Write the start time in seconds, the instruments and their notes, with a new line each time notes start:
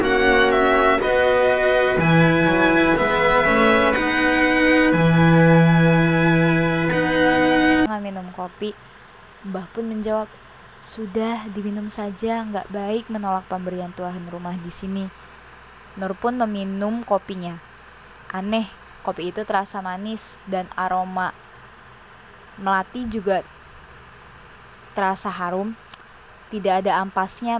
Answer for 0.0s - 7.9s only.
0.00 double bass A#3, cello C#4, trumpet F#4, violin F#5
0.51 violin E5
0.98 double bass B3, cello F#4, trumpet B4, violin D#5
1.97 double bass E3, cello E4, violin G#5
2.44 double bass F#3
2.95 double bass G#3, cello B3, violin E5
3.45 double bass A3, cello C#4
3.92 double bass B3, cello D#4, violin F#5
4.92 double bass E3, cello E4, violin G#5
6.89 double bass B3, cello D#4, violin F#5